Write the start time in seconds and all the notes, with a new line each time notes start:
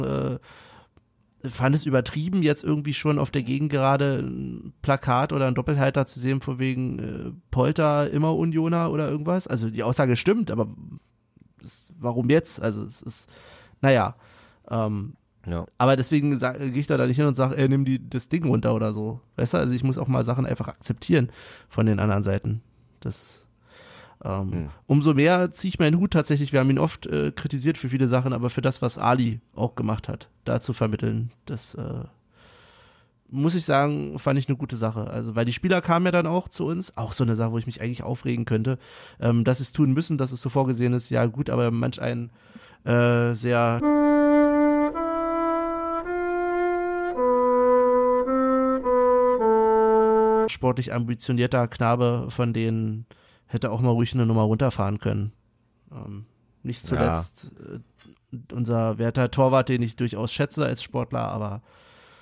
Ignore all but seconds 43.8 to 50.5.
43.80 D4
44.94 E4
46.04 F4
47.14 B3
48.24 C4
48.82 B3
49.38 A3